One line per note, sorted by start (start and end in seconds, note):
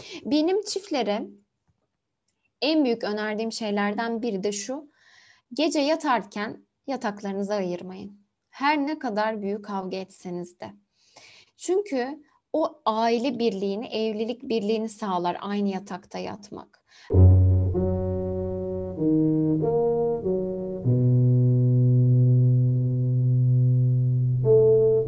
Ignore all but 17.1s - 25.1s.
17.11 17.73 F#2
17.73 18.96 F#3
18.96 19.59 D#3
19.62 20.22 A#3
20.22 20.84 F#3
20.84 24.43 B2
24.43 25.06 A3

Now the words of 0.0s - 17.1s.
Benim çiftlere en büyük önerdiğim şeylerden biri de şu. Gece yatarken yataklarınızı ayırmayın. Her ne kadar büyük kavga etseniz de. Çünkü o aile birliğini, evlilik birliğini sağlar aynı yatakta yatmak.